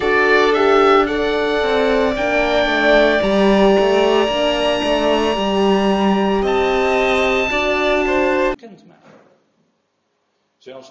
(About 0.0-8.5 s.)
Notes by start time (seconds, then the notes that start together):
0.00 D4 F#4 A4 D5
0.53 G4 E5
1.06 A4 D5 F#5
1.62 C4
2.16 A#3 D4 G5
2.66 A3
3.21 G3 G4 A#5
3.79 A3
4.27 A#3 D4
4.83 A3
5.33 G3 G4
6.42 C4 D#5 A5
7.49 D4 F#4 D5
8.06 C5